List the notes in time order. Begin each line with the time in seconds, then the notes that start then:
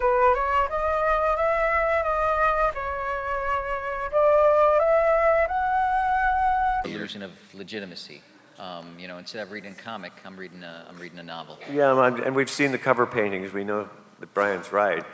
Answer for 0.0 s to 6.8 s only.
0.00 B4
0.34 C#5
0.68 D#5
1.36 E5
2.03 D#5
2.74 C#5
4.11 D5
4.79 E5
5.47 F#5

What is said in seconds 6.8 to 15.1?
illusion of legitimacy. Um, you know, instead of reading a comic, I'm reading a, I'm reading a novel. Yeah, and and we've seen the cover paintings. We know that Brian's right.